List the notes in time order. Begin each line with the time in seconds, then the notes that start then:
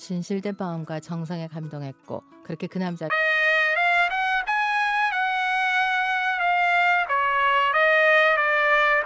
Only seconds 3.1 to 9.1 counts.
3.10 D#5
3.76 F5
4.10 F#5
4.46 G#5
5.11 F#5
6.39 F5
7.08 C#5
7.73 D#5
8.36 D5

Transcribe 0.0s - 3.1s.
진실된 마음과 정성에 감동했고 그렇게 그 남자